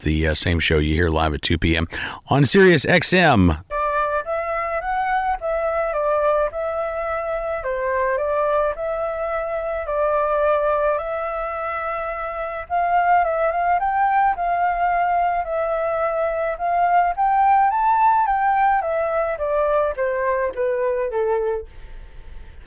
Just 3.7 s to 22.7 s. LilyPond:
\new Staff \with { instrumentName = "flute" } { \time 4/4 \tempo 4 = 107 d''4 e''4 fis''4 e''4 | d''4 e''2 c''4 | d''4 e''2 d''4~ | d''4 e''2. |
f''4 e''8 f''8 g''4 f''4~ | f''4 e''2 f''4 | g''4 a''4 g''4 e''4 | d''4 c''4 b'4 a'4 | }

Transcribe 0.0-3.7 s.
the uh, same show you hear live at 2 p.m. on Sirius XM